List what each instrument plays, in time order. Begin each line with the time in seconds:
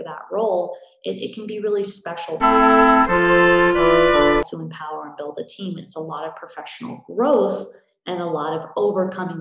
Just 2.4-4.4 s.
2.40 bassoon A3, clarinet C4, oboe E4, flute A4
3.05 bassoon F3, clarinet F4, oboe A4, flute C5
3.74 bassoon E3, oboe B4, flute D5
4.12 bassoon D3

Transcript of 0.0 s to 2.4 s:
that role, it, it can be really special